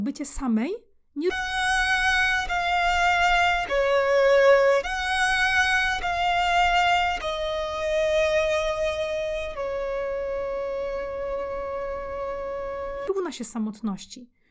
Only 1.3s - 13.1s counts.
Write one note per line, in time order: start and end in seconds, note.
1.30 2.48 F#5
2.48 3.66 F5
3.69 4.83 C#5
4.83 6.01 F#5
6.02 7.19 F5
7.20 9.55 D#5
9.55 13.08 C#5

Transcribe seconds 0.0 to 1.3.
bycie samej nie